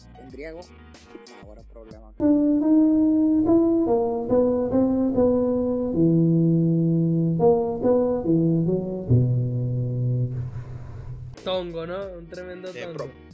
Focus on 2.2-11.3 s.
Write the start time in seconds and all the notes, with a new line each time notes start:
2.20 D4
2.61 D#4
3.46 E4
3.86 A#3
4.29 B3
4.71 C4
5.14 B3
5.93 E3
7.39 A#3
7.82 B3
8.24 E3
8.65 F#3
9.08 B2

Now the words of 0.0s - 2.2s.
Endriego. No, ahora problema.